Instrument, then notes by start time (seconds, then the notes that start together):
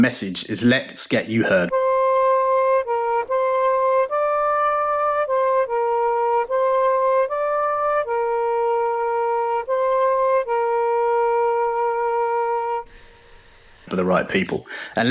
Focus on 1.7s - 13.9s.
saxophone
1.70 C5
2.84 A#4
3.28 C5
4.09 D5
5.26 C5
5.66 A#4
6.48 C5
7.27 D5
8.05 A#4
9.66 C5
10.45 A#4